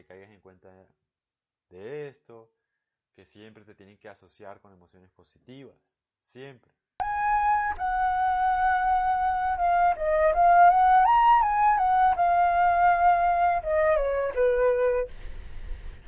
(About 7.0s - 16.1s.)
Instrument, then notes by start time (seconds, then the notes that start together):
flute
7.00 G#5
7.77 F#5
9.57 F5
9.96 D#5
10.33 F5
10.70 F#5
11.05 A#5
11.42 G#5
11.78 F#5
12.16 F5
13.62 D#5
13.96 C#5
14.34 B4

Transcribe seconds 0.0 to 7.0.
caigas en cuenta de esto, que siempre te tienen que asociar con emociones positivas. Siempre.